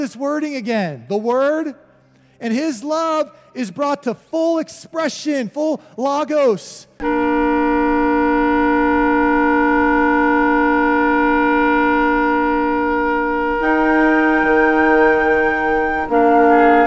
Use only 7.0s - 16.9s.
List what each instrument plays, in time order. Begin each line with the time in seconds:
7.00 bassoon A#3, clarinet D4, oboe A#4, flute F5
13.60 clarinet D#4, bassoon D#4, flute G5
14.43 bassoon D#3
16.08 bassoon A#3, clarinet D4, flute F5
16.49 oboe G#4